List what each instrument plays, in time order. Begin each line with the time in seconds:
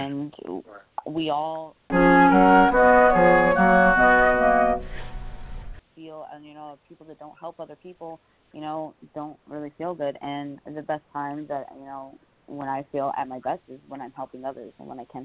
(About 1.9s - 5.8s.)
1.90 bassoon F3, clarinet C#4, oboe G#4, flute G#5
2.30 bassoon F#3, oboe A#4, flute F#5
2.69 bassoon B3, clarinet B3, oboe F#4, flute D#5
3.09 bassoon F3, oboe G#4, flute C#5
3.53 bassoon F#3, clarinet A#3, oboe F#4
3.94 bassoon B2, clarinet B3, flute D#5
4.37 clarinet A#3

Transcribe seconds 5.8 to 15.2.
feel, and you know, people that don't help other people, you know, don't really feel good. And the best time that you know when I feel at my best is when I'm helping others and when I can